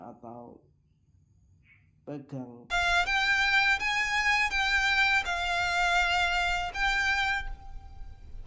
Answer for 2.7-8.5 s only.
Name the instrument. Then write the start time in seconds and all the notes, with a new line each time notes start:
violin
2.70 F5
3.06 G5
3.79 G#5
4.50 G5
5.25 F5
6.73 G5